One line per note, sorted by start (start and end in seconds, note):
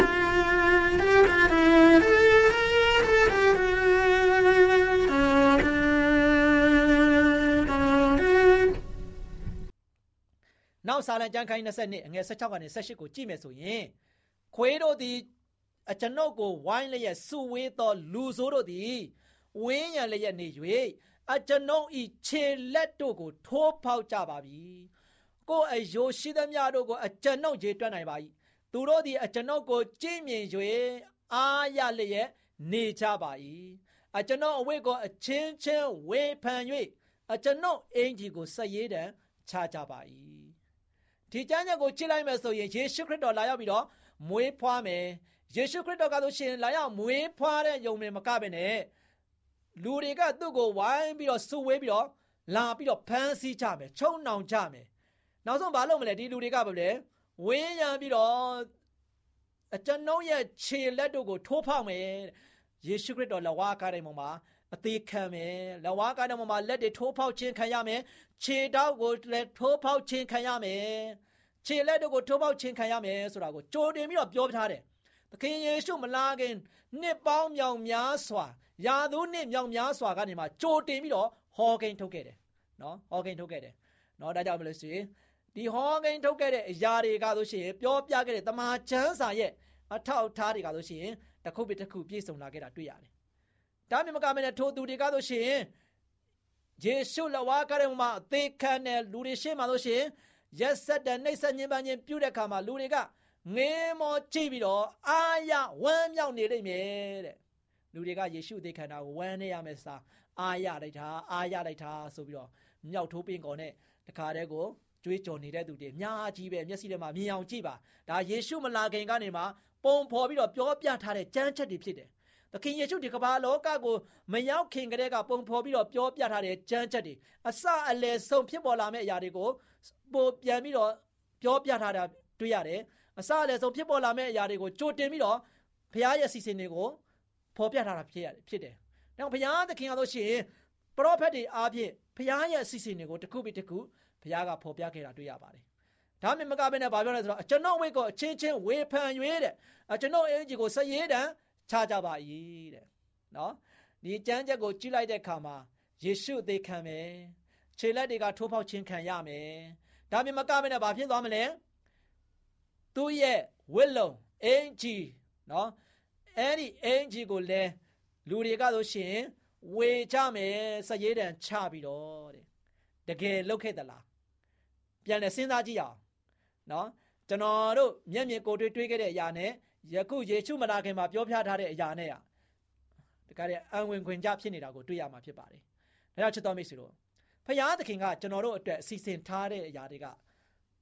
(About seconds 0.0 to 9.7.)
0.00 0.99 F4
0.99 1.25 G4
1.27 1.49 F4
1.49 2.00 E4
2.01 2.51 A4
2.51 3.02 A#4
3.03 3.28 A4
3.29 3.55 G4
3.55 5.08 F#4
5.08 5.59 C#4
5.61 7.66 D4
7.67 8.18 C#4
8.18 8.69 F#4